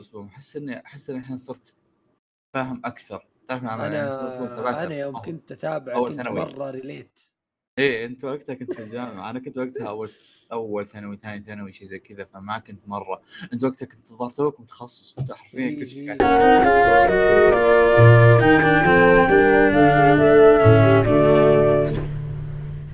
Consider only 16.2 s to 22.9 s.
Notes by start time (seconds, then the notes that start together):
16.20 A#3 C#4 A#4 F#5
16.40 C4 D#4
16.63 C#4 F4 G#4 F5
16.85 A#3 C#5
17.05 F#3 F#4 A#4 D#5
17.29 G#3
17.50 A#3 F4 D5
17.97 A#2
18.39 D#3 D#4 G5
18.62 D4
18.82 F3 C4 A4
19.28 G3 D4 A#4
19.72 D3 A4 F5
19.96 G#4
20.16 A3 A4 E5
20.60 A2 C#4
20.82 G4
21.04 D3 A3 F#4 D5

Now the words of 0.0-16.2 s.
Spoon أحس اني أحس إني الحين صرت فاهم أكثر. تعرف أنا يعني أنا تابعتها أنا يوم كنت اتابع كنت. مرة relate إيه أنت وقتها كنت في الجامعة. أنا كنت وقتها أول أول ثانوي ثاني ثانوي شيء زي كذا فما كنت مرة. أنت وقتها كنت الظاهر توك متخصص فانت حرفيا كل شيء قاعد